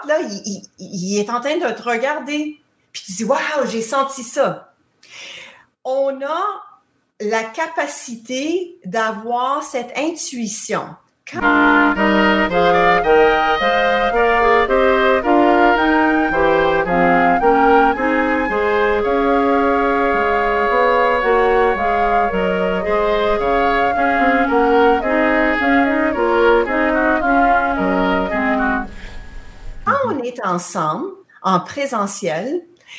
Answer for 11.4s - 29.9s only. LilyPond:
<<
  \new Staff \with { instrumentName = "flute" } { \time 4/4 \tempo 4 = 110 ais'4 dis''4 f''4 g''4 | f''2 dis''4 f''4 | g''2 f''4 g''4 | gis''2 f''2~ |
f''2 fis''4 f''4 | dis''2 f''2 | fis''4 dis''4 f''8 dis''8 cis''4 | dis''4 f''4 dis''2 | }
  \new Staff \with { instrumentName = "oboe" } { \time 4/4 f'4 ais'4 c''8 d''8 dis''4~ | dis''4 d''4 c''4 ais'4~ | ais'4 c''4 gis'4 ais'4 | gis'4 c''4 cis''2~ |
cis''1~ | cis''4 c''4 cis''4 gis'4 | ais'4 gis'2 ais'4 | gis'8 fis'8 f'4 ais'4 gis'8 fis'8 | }
  \new Staff \with { instrumentName = "clarinet" } { \time 4/4 d'4 dis'4 gis'4 ais'4 | c''4 ais'8 gis'8 g'4 f'4 | dis'4 g'4 c'4 cis'4 | dis'4 gis'2.~ |
gis'2 fis'4 gis'4 | ais'4 gis'2 cis'4~ | cis'4 dis'4 cis'8 dis'8 f'4 | dis'4 cis'2 c'4 | }
  \new Staff \with { instrumentName = "bassoon" } { \time 4/4 gis4 g4 f4 dis4 | gis4 ais4 c'4 d'4 | dis'4 e4 f4 ais4 | c'4 gis4 cis'2 |
gis4 b4 ais4 gis4 | fis4 gis4 cis4 cis'8 c'8 | ais4 c'4 cis'4 ais4 | c'4 cis'4 fis4 gis4 | }
>>